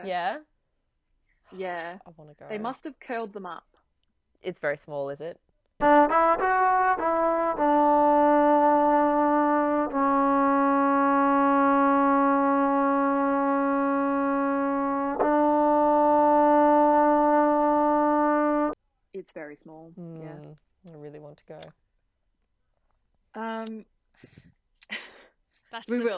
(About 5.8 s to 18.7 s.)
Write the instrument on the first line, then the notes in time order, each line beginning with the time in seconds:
trombone
5.80 D4
6.09 E4
6.39 F#4
6.98 E4
7.56 D4
9.90 C#4
15.21 D4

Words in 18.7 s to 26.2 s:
It's very small. Yeah. Mm, I really want to go. Um, That's We the will.